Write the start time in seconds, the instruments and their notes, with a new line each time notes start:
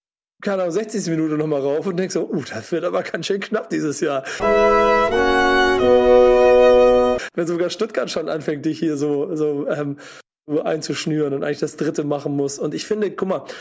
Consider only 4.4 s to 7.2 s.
4.40 tuba G#3, trombone E4, viola B4, violin E5
5.08 tuba A#3, viola F#4, violin F#5
5.15 trombone C#4
5.78 tuba B3, trombone B3, violin D#5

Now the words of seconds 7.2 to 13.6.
Wenn sogar Stuttgart schon anfängt, dich hier so, so ähm, einzuschnüren und eigentlich das dritte machen muss. Und ich finde, guck mal,